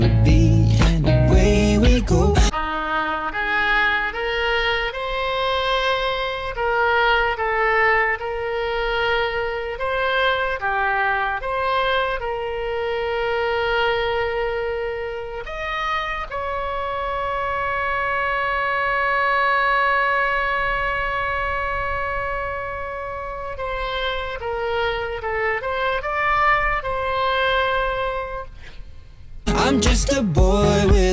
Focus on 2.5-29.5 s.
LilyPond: \new Staff \with { instrumentName = "oboe" } { \time 4/4 \tempo 4 = 74 dis'4 gis'4 ais'4 c''4~ | c''4 ais'4 a'4 ais'4~ | ais'4 c''4 g'4 c''4 | ais'1 |
dis''4 cis''2.~ | cis''1~ | cis''2 c''4 ais'4 | a'8 c''8 d''4 c''2 | }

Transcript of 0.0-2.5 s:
a beat, and away we go.